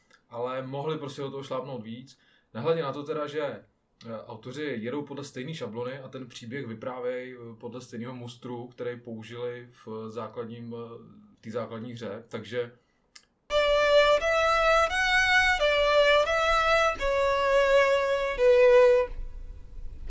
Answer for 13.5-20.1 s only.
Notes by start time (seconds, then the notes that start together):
13.50 D5
14.20 E5
14.89 F#5
15.59 D5
16.25 E5
16.99 C#5
18.37 B4